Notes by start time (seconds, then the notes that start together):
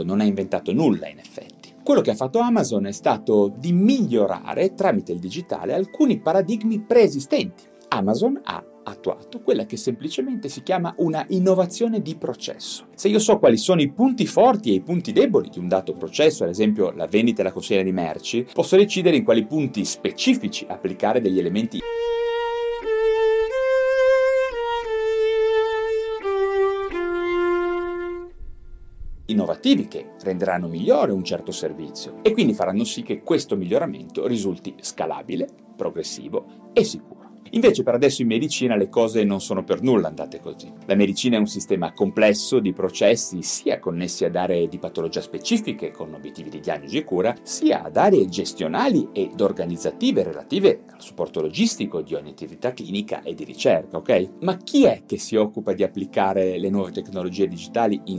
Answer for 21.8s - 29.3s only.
21.80 A#4
22.83 A4
23.50 C5
24.51 A#4
24.85 A4
26.22 G4
26.92 F4